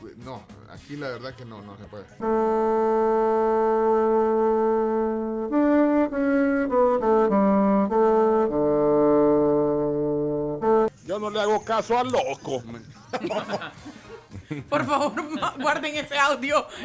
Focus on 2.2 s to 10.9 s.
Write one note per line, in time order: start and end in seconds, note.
2.20 5.49 A3
5.49 6.09 D4
6.10 6.68 C#4
6.68 6.98 B3
7.00 7.28 A3
7.28 7.88 G3
7.89 8.48 A3
8.48 10.58 D3
10.60 10.88 A3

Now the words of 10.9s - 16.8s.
Yo no le hago caso al loco. Por favor, guarden ese audio